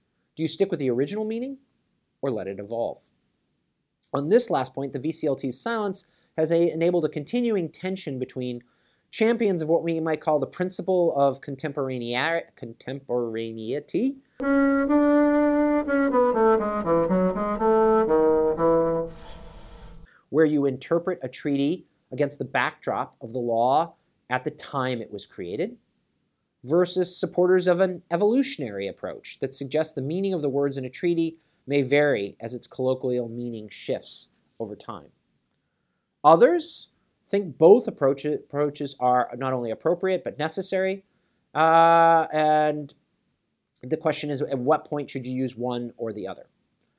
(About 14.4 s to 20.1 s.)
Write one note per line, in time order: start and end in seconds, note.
14.40 14.87 C#4
14.87 15.85 D4
15.86 16.10 C#4
16.10 16.33 B3
16.33 16.58 A3
16.59 16.83 G#3
16.83 17.08 E3
17.08 17.33 F#3
17.34 17.58 G#3
17.58 18.06 A3
18.06 18.55 D#3
18.56 19.05 E3